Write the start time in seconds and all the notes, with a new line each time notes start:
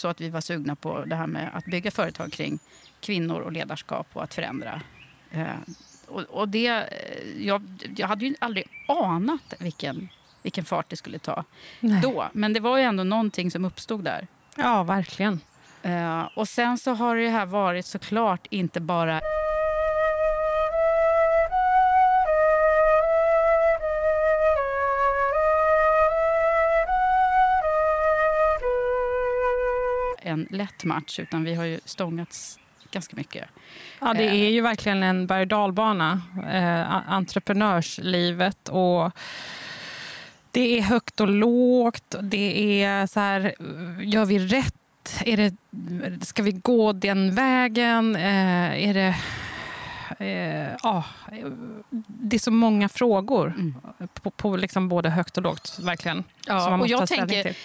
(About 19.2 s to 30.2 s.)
19.20 D#5
20.70 E5
21.49 F#5
22.25 D#5
23.01 E5
23.79 D#5
24.55 C#5
25.32 D#5
26.08 E5
26.85 F#5
27.61 D#5
28.61 B4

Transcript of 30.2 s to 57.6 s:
en lätt match, utan vi har ju stångats ganska mycket. Ja, det är ju verkligen en berg och dalbana. A- entreprenörslivet. Och det är högt och lågt. Det är så här, gör vi rätt? Är det, ska vi gå den vägen? Eh, är det... Eh, ja, eh, det är så många frågor på, på liksom både högt och lågt. Verkligen. Ja, och jag tänker,